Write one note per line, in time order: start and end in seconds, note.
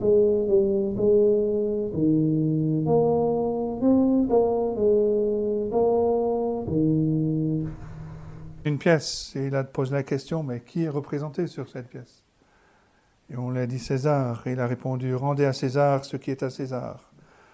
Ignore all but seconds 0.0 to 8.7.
0.00 0.48 G#3
0.48 0.95 G3
0.97 1.92 G#3
1.93 2.86 D#3
2.86 3.81 A#3
3.81 4.29 C4
4.29 4.75 A#3
4.75 5.71 G#3
5.71 6.67 A#3
6.67 7.62 D#3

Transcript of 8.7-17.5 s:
une pièce et il a posé la question mais qui est représenté sur cette pièce? Et on lui a dit César et il a répondu rendez à César ce qui est à César